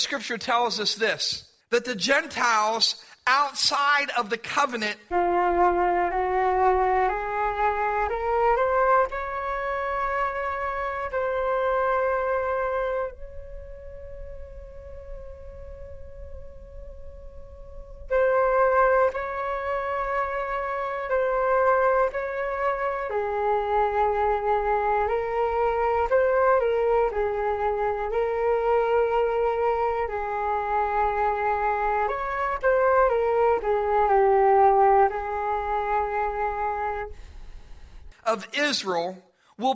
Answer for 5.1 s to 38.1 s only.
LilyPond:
\new Staff \with { instrumentName = "flute" } { \time 4/4 \tempo 4 = 60 f'4 fis'4 gis'4 ais'8 c''8 | cis''2 c''2 | cis''1~ | cis''4 c''4 cis''2 |
c''4 cis''4 gis'2 | ais'4 c''8 ais'8 gis'4 ais'4~ | ais'4 gis'2 cis''8 c''8 | ais'8 gis'8 g'4 gis'2 | }